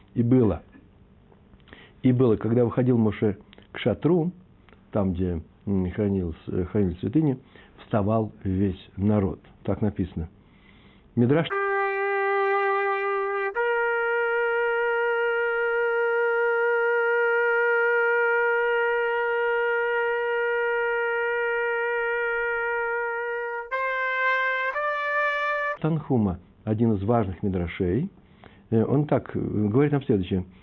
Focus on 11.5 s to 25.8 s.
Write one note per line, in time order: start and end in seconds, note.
11.50 13.53 G4
13.55 23.71 A#4
23.71 24.72 C5
24.73 25.75 D5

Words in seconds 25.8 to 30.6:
Танхума, один из важных мидрашей, э, он так говорит нам следующее.